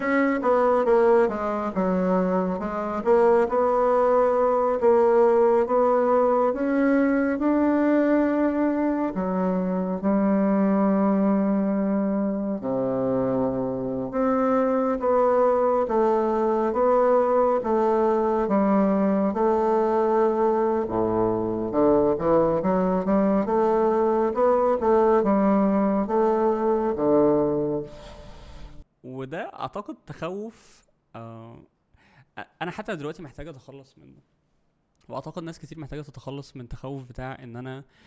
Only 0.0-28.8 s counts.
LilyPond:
\new Staff \with { instrumentName = "bassoon" } { \time 4/4 \tempo 4 = 69 cis'8 b8 ais8 gis8 fis4 gis8 ais8 | b4. ais4 b4 cis'8~ | cis'8 d'2 fis4 g8~ | g2~ g8 c4.~ |
c16 c'4 b4 a4 b8.~ | b16 a4 g4 a4.~ a16 | a,4 d8 e8 fis8 g8 a4 | b8 a8 g4 a4 d4 | }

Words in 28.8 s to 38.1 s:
وده أعتقد تخوف آه أنا حتى دلوقتي محتاج أتخلص منه. وأعتقد ناس كتير محتاجة تتخلص من تخوف بتاع إن أنا